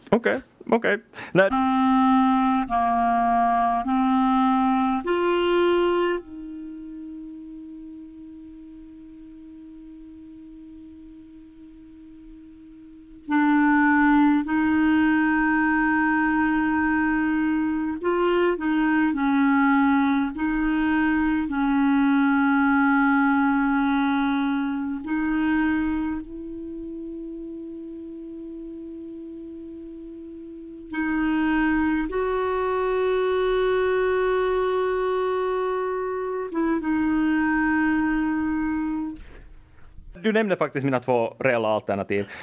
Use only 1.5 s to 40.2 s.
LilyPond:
\new Staff \with { instrumentName = "clarinet" } { \time 4/4 \tempo 4 = 51 c'4 ais4 c'4 f'4 | dis'1~ | dis'2 d'4 dis'4~ | dis'2 f'8 dis'8 cis'4 |
dis'4 cis'2. | dis'4 e'2.~ | e'4 dis'4 fis'2~ | fis'4.~ fis'16 e'16 dis'2 | }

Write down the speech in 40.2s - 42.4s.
Du nämnde faktiskt mina två reella alternativ.